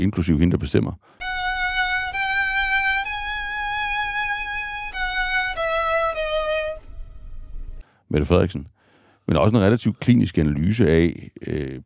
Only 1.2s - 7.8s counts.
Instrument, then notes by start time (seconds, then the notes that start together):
violin
1.20 F#5
2.13 G5
3.04 G#5
4.92 F#5
5.56 E5
6.14 D#5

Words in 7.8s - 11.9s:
Mette Frederiksen. Men også en relativt klinisk analyse af øh,